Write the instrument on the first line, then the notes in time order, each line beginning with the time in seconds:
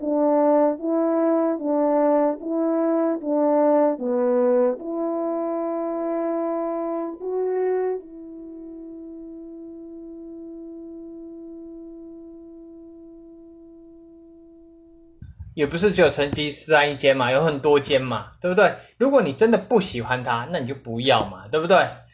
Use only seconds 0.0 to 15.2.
horn
0.00 D4
0.79 E4
1.59 D4
2.40 E4
3.21 D4
3.98 B3
4.79 E4
7.20 F#4
7.99 E4